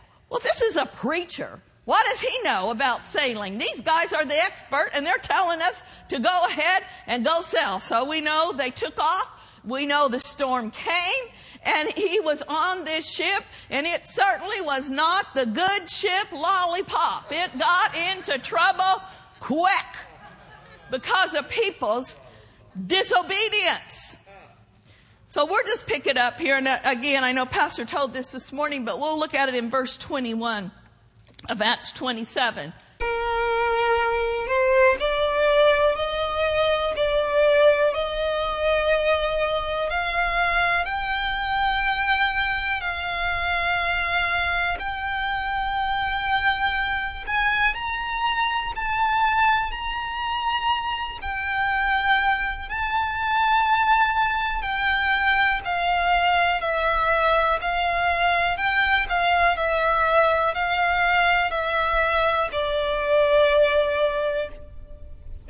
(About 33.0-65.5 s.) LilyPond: \new Staff \with { instrumentName = "violin" } { \time 4/4 \tempo 4 = 61 ais'4. c''8 d''4 dis''4 | d''4 dis''2 f''4 | g''2 f''2 | g''2~ g''8 gis''8 ais''4 |
a''4 ais''4. g''4. | a''2 g''4 f''4 | e''4 f''4 g''8 f''8 e''4 | f''4 e''4 d''2 | }